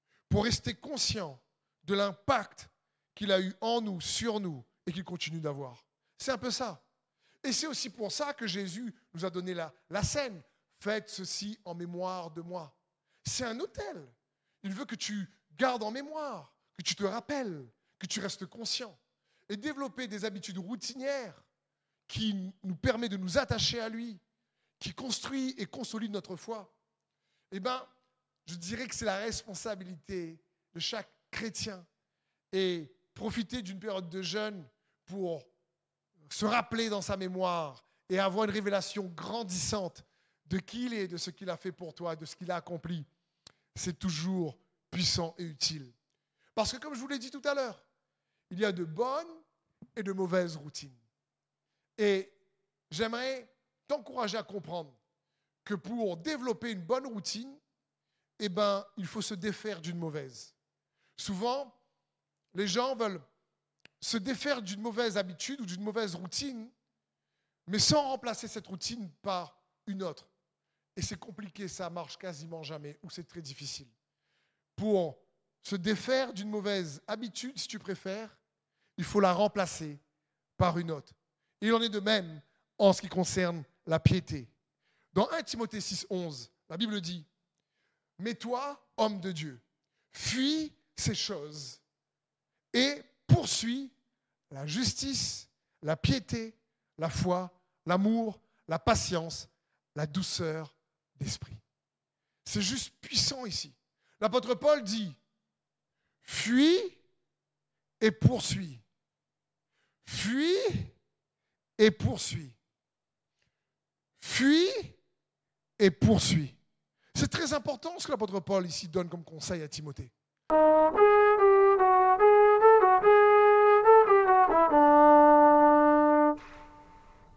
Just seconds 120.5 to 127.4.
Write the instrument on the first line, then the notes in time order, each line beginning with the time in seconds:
trombone
120.50 D#4
120.97 G#4
121.38 G4
121.78 F#4
122.19 G#4
122.60 A4
122.80 F#4
123.02 G#4
123.84 A4
124.06 G4
124.27 F#4
124.50 E4
124.70 D4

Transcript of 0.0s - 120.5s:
pour rester conscient de l'impact qu'il a eu en nous, sur nous et qu'il continue d'avoir. C'est un peu ça. Et c'est aussi pour ça que Jésus nous a donné la, scène. Faites ceci en mémoire de moi. C'est un hôtel. Il veut que tu gardes en mémoire, que tu te rappelles, que tu restes conscient. Et développer des habitudes routinières qui nous permet de nous attacher à lui, qui construit et consolide notre foi. Eh bien, je dirais que c'est la responsabilité de chaque chrétien. Et profiter d'une période de jeûne pour se rappeler dans sa mémoire et avoir une révélation grandissante de qui il est, de ce qu'il a fait pour toi, de ce qu'il a accompli, c'est toujours puissant et utile. Parce que comme je vous l'ai dit tout à l'heure, il y a de bonnes et de mauvaises routines. Et j'aimerais t'encourager à comprendre que pour développer une bonne routine, eh ben, il faut se défaire d'une mauvaise. Souvent, les gens veulent se défaire d'une mauvaise habitude ou d'une mauvaise routine, mais sans remplacer cette routine par une autre. Et c'est compliqué, ça marche quasiment jamais, ou c'est très difficile. Pour se défaire d'une mauvaise habitude, si tu préfères, il faut la remplacer par une autre. Il en est de même en ce qui concerne la piété. Dans 1 Timothée 6, 11, la Bible dit, Mais toi, homme de Dieu, fuis ces choses et poursuis la justice, la piété, la foi, l'amour, la patience, la douceur d'esprit. C'est juste puissant ici. L'apôtre Paul dit, fuis et poursuis. Fuis et poursuis. Fuis et poursuis. C'est très important ce que l'apôtre Paul ici donne comme conseil à Timothée.